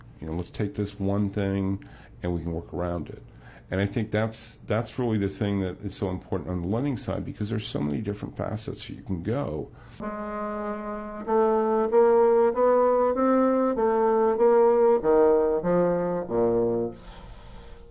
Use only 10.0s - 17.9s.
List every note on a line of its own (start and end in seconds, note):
10.00 11.25 G#3
11.26 11.88 A3
11.90 12.53 A#3
12.53 13.14 B3
13.14 13.76 C4
13.76 14.37 A3
14.37 14.99 A#3
15.02 15.62 D#3
15.62 16.24 F3
16.28 16.90 A#2